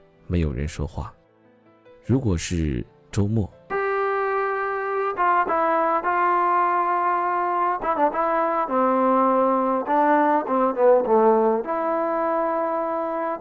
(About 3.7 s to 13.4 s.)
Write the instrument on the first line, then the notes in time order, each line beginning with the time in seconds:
trombone
3.70 G4
5.17 F4
5.48 E4
6.03 F4
7.82 E4
7.96 D4
8.12 E4
8.68 C4
9.86 D4
10.47 C4
10.74 B3
11.06 A3
11.64 E4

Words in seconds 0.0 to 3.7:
没有人说话。如果是周末，